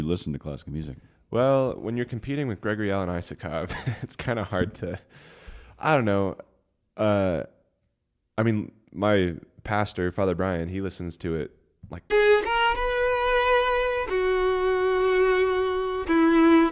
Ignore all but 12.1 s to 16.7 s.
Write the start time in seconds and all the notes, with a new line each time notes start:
12.10 G#4
12.45 A#4
12.75 B4
14.09 F#4
16.07 E4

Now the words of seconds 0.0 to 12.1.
listen to classical music? Well, when you're competing with Gregory Alan Isakov, it's kind of hard to. I don't know. Uh, I mean, my pastor, Father Brian, he listens to it like